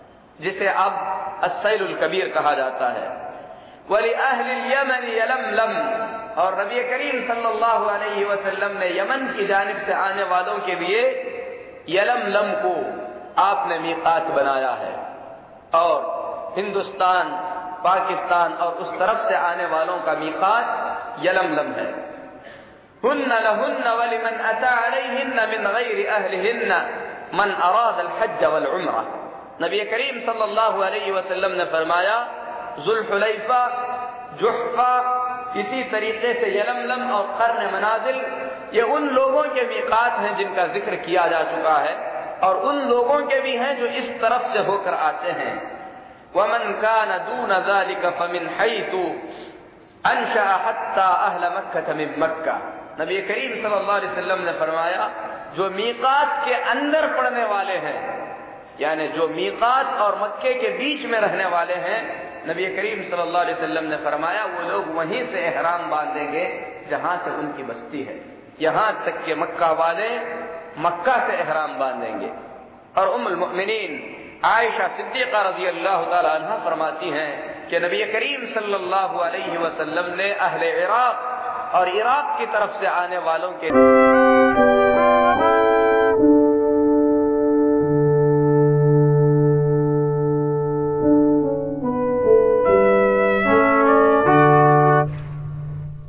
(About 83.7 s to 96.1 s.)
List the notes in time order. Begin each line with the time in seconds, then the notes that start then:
83.70 C4 G4 C5 E5
84.13 F#5
84.54 B3 D5 G5
84.95 F4
85.34 C#4 E4 A4
86.16 D4 F#5
87.80 D3
91.02 D4
91.41 C#4
91.81 B3 B4
92.24 A3
92.64 G3 E5
93.44 A3 C#4 A4
93.86 D5
94.25 D3 F#4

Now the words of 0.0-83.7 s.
जिसे अब असैल कबीर कहा जाता है। वली अहल यमन यलमलम और नबी करीम सल्लल्लाहु अलैहि वसल्लम ने यमन की जानब से आने वालों के लिए यलमलम को आपने मीकात बनाया है। और हिंदुस्तान, पाकिस्तान और उस तरफ़ से आने वालों का मीकात यलमलम है। हुन्न लहुन्न वलिमन अता अलैहिन्न मिन गैर अहलिहिन्न मन अराद अल हज वल उम्रा। नबी करीम सल्लल्लाहु अलैहि वसल्लम ने फरमाया जुल्फुलैफा जुहफा, इसी तरीके से यलमलम और कर्न मनाजिल, ये उन लोगों के मीकात हैं जिनका ज़िक्र किया जा चुका है और उन लोगों के भी हैं जो इस तरफ़ से होकर आते हैं। वमन का नदून फमिन मक्का। नबी करीम सल्लल्लाहु अलैहि वसल्लम ने फरमाया, जो मीकात के अंदर पड़ने वाले हैं, यानी जो मीकात और मक्के के बीच में रहने वाले हैं नबी करीम सल्लल्लाहु अलैहि वसल्लम ने फरमाया, वो लोग वहीं से एहराम बांधेंगे जहाँ से उनकी बस्ती है। यहाँ तक के मक्का वाले मक्का से एहराम बांधेंगे। और उमुल मुमिनीन, आयशा सिद्दीका रज़ी अल्लाह तला फरमाती हैं कि नबी करीम सल्लल्लाहु अलैहि वसल्लम ने अहले इराक और इराक की तरफ़ से आने वालों के